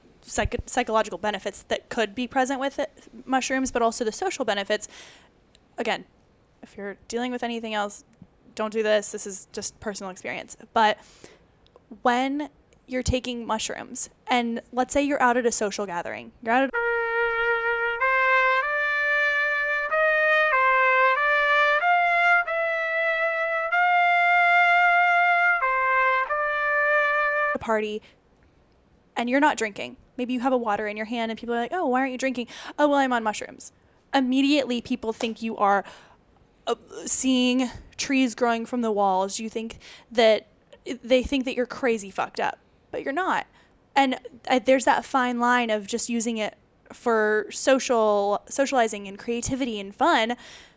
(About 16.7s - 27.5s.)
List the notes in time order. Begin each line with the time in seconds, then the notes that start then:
16.73 A#4
17.99 C5
18.62 D5
19.90 D#5
20.52 C5
21.16 D5
21.80 F5
22.46 E5
23.71 F5
25.61 C5
26.28 D5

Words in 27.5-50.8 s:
a party and you're not drinking. Maybe you have a water in your hand and people are like oh why aren't you drinking? Oh well i'm on mushrooms. Immediately people think you are uh, seeing trees growing from the walls. You think that they think that you're crazy fucked up but you're not. And uh, there's that fine line of just using it for social socializing and creativity and fun.